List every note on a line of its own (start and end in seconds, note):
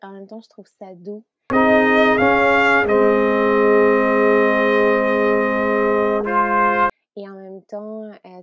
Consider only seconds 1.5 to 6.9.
1.50 2.17 C4
1.50 2.19 D#4
1.50 6.90 G#4
1.50 2.18 D#5
2.18 2.84 C#4
2.18 2.86 C#4
2.18 2.85 F5
2.84 6.89 G#3
2.84 6.24 C4
2.84 6.24 D#5
6.24 6.90 F4
6.24 6.90 C5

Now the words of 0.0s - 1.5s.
en même temps, je trouve ça doux